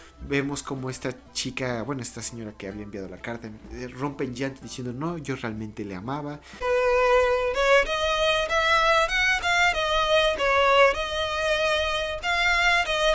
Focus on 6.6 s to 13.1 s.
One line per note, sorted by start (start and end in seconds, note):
6.61 7.54 B4
7.54 7.85 C#5
7.85 8.48 D#5
8.49 9.08 E5
9.08 9.40 F#5
9.42 9.73 F5
9.73 10.36 D#5
10.38 10.94 C#5
10.94 12.19 D#5
12.22 12.85 F5
12.85 13.14 D#5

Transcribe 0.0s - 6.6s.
vemos como esta chica, bueno, esta señora que había enviado la carta, eh, rompe en llanto diciendo, no, yo realmente le amaba,